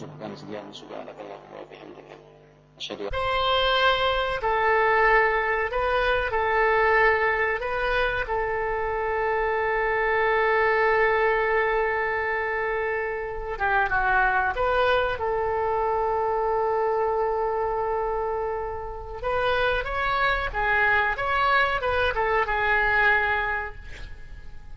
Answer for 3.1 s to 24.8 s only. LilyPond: \new Staff \with { instrumentName = "oboe" } { \time 4/4 \tempo 4 = 93 c''2 a'2 | b'4 a'2 b'4 | a'1~ | a'1~ |
a'16 g'8 fis'4 b'4 a'4~ a'16~ | a'1~ | a'4 b'4 cis''4 gis'4 | cis''4 b'8 a'8 gis'2 | }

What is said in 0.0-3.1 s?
cukupkan sekian subhanakallahumma wa bihamdika. Asyhadu